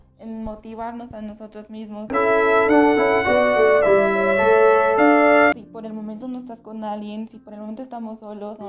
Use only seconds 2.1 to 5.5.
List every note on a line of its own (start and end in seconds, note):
2.10 2.67 C#4
2.10 2.70 E4
2.10 3.25 A4
2.10 2.69 E5
2.67 2.95 D4
2.67 2.96 D4
2.67 3.82 F#5
2.96 3.25 C#4
2.96 3.24 E4
3.24 3.55 B3
3.24 3.81 F#4
3.24 4.10 D5
3.55 3.84 A3
3.82 4.40 G3
3.82 4.37 E4
3.82 4.96 E5
4.12 4.97 C#5
4.37 4.97 A3
4.37 5.52 A4
4.97 5.52 D4
4.97 5.52 D5
4.97 5.52 F5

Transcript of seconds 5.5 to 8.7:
Si por el momento no estás con alguien, si por el momento estamos solos o